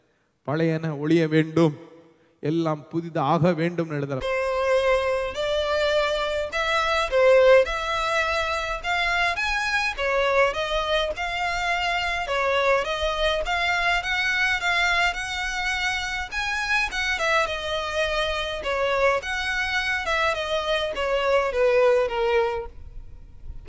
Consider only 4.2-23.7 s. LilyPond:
\new Staff \with { instrumentName = "violin" } { \time 4/4 \tempo 4 = 104 c''2 d''2 | e''4 c''4 e''2 | f''4 gis''4 cis''4 dis''4 | f''2 cis''4 dis''4 |
f''4 fis''4 f''4 fis''4~ | fis''4 gis''4 fis''8 e''8 dis''4~ | dis''4 cis''4 fis''4. e''8 | dis''4 cis''4 b'4 ais'4 | }